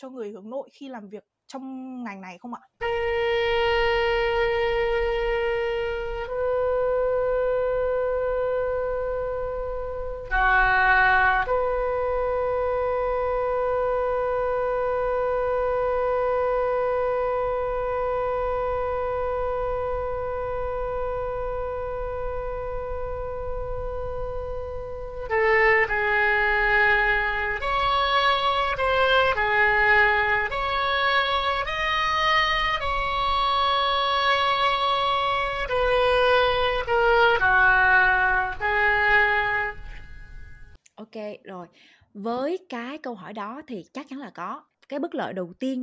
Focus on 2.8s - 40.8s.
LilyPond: \new Staff \with { instrumentName = "oboe" } { \time 4/4 \tempo 4 = 52 ais'2. b'4~ | b'2~ b'8 fis'4 b'8~ | b'1~ | b'1~ |
b'2.~ b'8 a'8 | gis'4. cis''4 c''8 gis'4 | cis''4 dis''4 cis''2~ | cis''8 b'4 ais'8 fis'4 gis'4 | }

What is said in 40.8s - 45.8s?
Ok, rồi. Với cái câu hỏi đó thì chắc chắn là có cái bất lợi đầu tiên